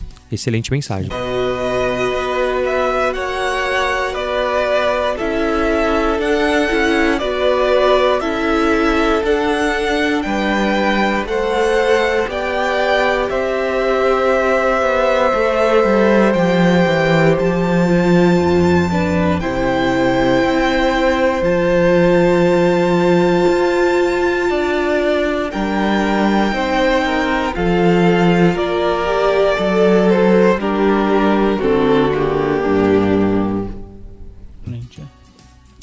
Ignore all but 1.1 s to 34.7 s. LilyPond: <<
  \new Staff \with { instrumentName = "violin" } { \time 4/4 \tempo 4 = 59 dis''4. e''8 fis''4 d''4 | e''4 fis''4 d''4 e''4 | fis''4 g''4 fis''4 g''4 | e''2. g''4 |
a''2 g''2 | a''1 | g''2 f''4 d''4~ | d''8 c''8 ais'4 a'8 g'4. | }
  \new Staff \with { instrumentName = "violin" } { \time 4/4 b'2 cis''4 b'4 | a'2 b'4 a'4~ | a'4 b'4 c''4 d''4 | c''1~ |
c''4. b'8 c''2~ | c''2. d''4 | ais'4 c''8 ais'8 a'4 ais'4 | a'4 g'4 fis'4 d'4 | }
  \new Staff \with { instrumentName = "viola" } { \time 4/4 fis'1 | e'4 d'8 e'8 fis'4 e'4 | d'2 a'4 g'4~ | g'2 a'4 g'4~ |
g'8 f'4 d'8 e'2 | f'1 | d'4 dis'4 f'4. g'8 | a'4 d'4 c'8 ais4. | }
  \new Staff \with { instrumentName = "cello" } { \time 4/4 b,4 b4 ais4 b4 | cis'4 d'8 cis'8 b4 cis'4 | d'4 g4 a4 b4 | c'4. b8 a8 g8 f8 e8 |
f4 f,4 c4 c'4 | f2 f'4 d'4 | g4 c'4 f4 ais4 | fis4 g4 d4 g,4 | }
>>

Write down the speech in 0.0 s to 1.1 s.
excelente mensagem.